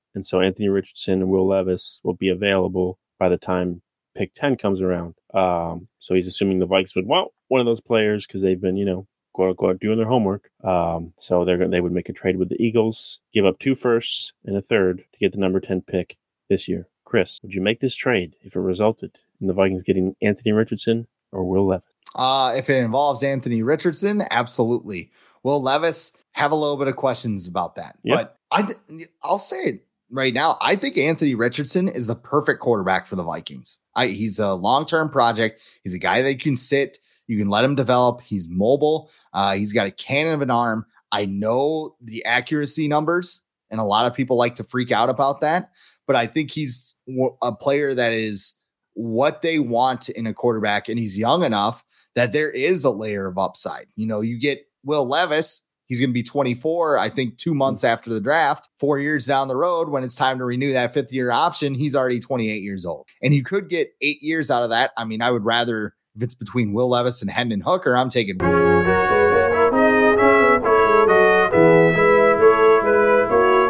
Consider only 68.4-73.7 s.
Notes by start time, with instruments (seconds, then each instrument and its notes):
68.40 tuba F3, trombone C#4, horn G#4, trumpet C#5
68.85 tuba F#3, trombone F#4, horn A#4
69.09 tuba G#3, horn B4
69.30 tuba A#3, horn C#5
69.50 trombone E4, horn A#4
69.70 tuba C4, trombone D#4, horn G#4, trumpet D#5
70.16 trombone C#4, tuba C#4, trumpet E5
70.39 tuba B3
70.62 tuba A3, trombone E4, horn A4, trumpet C#5
70.84 tuba G#3
71.07 tuba F#3, trombone F#4, trumpet D#5
71.49 tuba E3, trombone B3, horn G#4, trumpet E5
71.94 tuba G#3, trombone E4, horn B4
72.38 tuba A3, horn A4, trumpet C#5
72.82 tuba G#3, horn B4, trumpet B4
73.28 tuba A#3, horn F#4, trumpet C#5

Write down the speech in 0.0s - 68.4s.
And so Anthony Richardson and Will Levis will be available by the time pick 10 comes around. Um, so he's assuming the Vikings would want one of those players because they've been, you know, quote unquote doing their homework. Um, so they're they would make a trade with the Eagles, give up two firsts and a third to get the number 10 pick this year. Chris, would you make this trade if it resulted in the Vikings getting Anthony Richardson or Will Levis? Uh, if it involves Anthony Richardson, absolutely. Will Levis have a little bit of questions about that, yep. but I th- I'll say it right now. I think Anthony Richardson is the perfect quarterback for the Vikings. I, he's a long term project. He's a guy that can sit. You can let him develop. He's mobile. Uh, he's got a cannon of an arm. I know the accuracy numbers, and a lot of people like to freak out about that. But I think he's a player that is what they want in a quarterback, and he's young enough that there is a layer of upside. You know, you get Will Levis, he's going to be 24, I think, two months after the draft. Four years down the road, when it's time to renew that fifth year option, he's already 28 years old. And you could get eight years out of that. I mean, I would rather, if it's between Will Levis and Hendon Hooker, I'm taking